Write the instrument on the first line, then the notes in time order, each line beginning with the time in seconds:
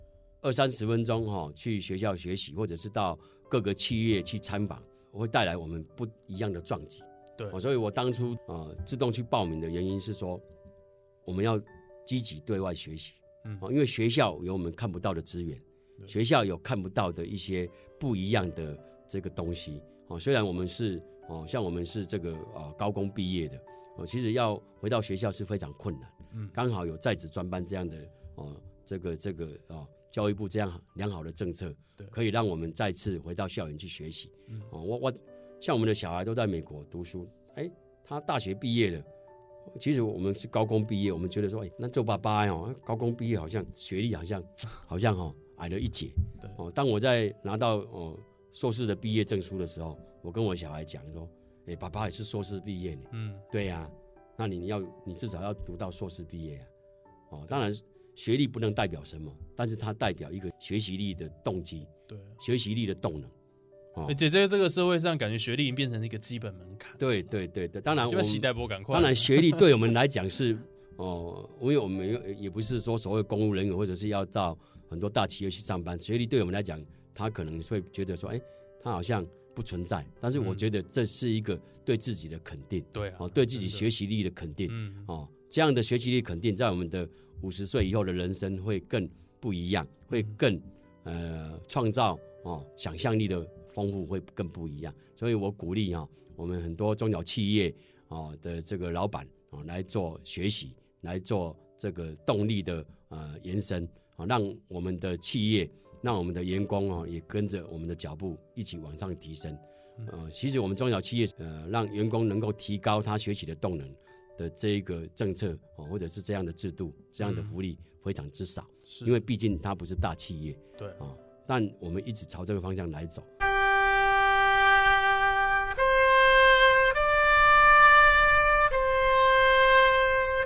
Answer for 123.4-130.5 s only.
oboe
123.40 G4
125.77 C5
126.94 D5
128.70 C5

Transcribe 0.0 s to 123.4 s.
二三十分钟哈、去学校学习，或者是到各个企业去参访，会带来我们不一样的撞击。对哦，所以我当初呃自动去报名的原因是说，我们要积极对外学习，嗯。哦，因为学校有我们看不到的资源，对。学校有看不到的一些不一样的这个东西，哦，虽然我们是哦，像我们是这个呃高工毕业的，哦，其实要回到学校是非常困难，嗯。刚好有在职专班这样的哦，这个这个哦，教育部这样良好的政策对，可以让我们再次回到校园去学习，嗯。哦，我我像我们的小孩都在美国读书，哎，他大学毕业了。其实我们是高工毕业，我们觉得说，哎，那做爸爸哦，高工毕业好像学历好像好像哈、哦、矮了一截。对哦，当我在拿到哦硕士的毕业证书的时候，我跟我小孩讲说，哎，爸爸也是硕士毕业呢。嗯对呀、那你要你至少要读到硕士毕业啊、哦，当然学历不能代表什么，但是它代表一个学习力的动机，对，学习力的动能。哦而，且在这个社会上，感觉学历已经变成一个基本门槛。对对对对，当然我们待波赶快。当然，学历对我们来讲是哦，因为我们也也不是说所谓公务人员或者是要到很多大企业去上班，学历对我们来讲，他可能会觉得说，哎，他好像不存在。但是我嗯觉得这是一个对自己的肯定，对啊，哦，对自己学习力的肯定，嗯哦，这样的学习力肯定，在我们的五十岁以后的人生会更不一样，会更呃创造哦想象力的丰富会更不一样。所以我鼓励啊、我们很多中小企业啊的这个老板啊来做学习，来做这个动力的呃延伸，啊、让我们的企业，让我们的员工啊也跟着我们的脚步一起往上提升。呃，其实我们中小企业呃让员工能够提高他学习的动能的这一个政策哦，或者是这样的制度、这样的福利非常之少，是因为毕竟它不是大企业。对啊、但我们一直朝这个方向来走，